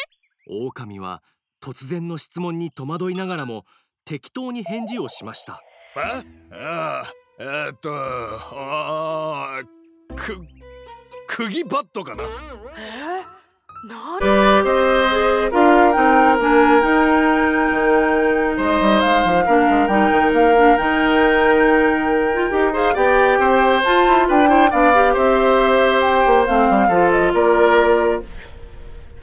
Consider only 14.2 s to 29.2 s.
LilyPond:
<<
  \new Staff \with { instrumentName = "flute" } { \time 4/4 \tempo 4 = 137 d''4 dis''2 f''4 | g''4 gis''4 g''2~ | g''2 dis''4 f''4~ | f''4 g''4 f''4 g''4~ |
g''2.~ g''8 f''8 | g''2 a''4 g''4 | f''4 e''2 g''4 | f''4. dis''8 d''2 | }
  \new Staff \with { instrumentName = "oboe" } { \time 4/4 b'4 c''2 ais'4~ | ais'1~ | ais'2 c''2 | ais'1~ |
ais'2.~ ais'8 c''8 | d''4 c''2 b'8 c''8 | d''4 c''2.~ | c''4 a'4 ais'2 | }
  \new Staff \with { instrumentName = "clarinet" } { \time 4/4 g'2 gis'4 f'4 | dis'4 d'4 dis'2~ | dis'1 | d'4 dis'4. d'8 dis'4~ |
dis'2~ dis'8 f'8 g'8 gis'8 | g'2 f'4. e'8 | d'8 g'2.~ g'8 | c'4 f'2. | }
  \new Staff \with { instrumentName = "bassoon" } { \time 4/4 g4 c'2 d'4 | c'4 ais4 dis'2 | dis2 gis8 g8 gis8 f8 | ais8 gis8 g8 dis8 ais4 dis4~ |
dis2. dis'4 | b4 c'4 f'8 e'8 d'4 | b4 c'2~ c'8 ais8 | a8 g8 f4 ais2 | }
>>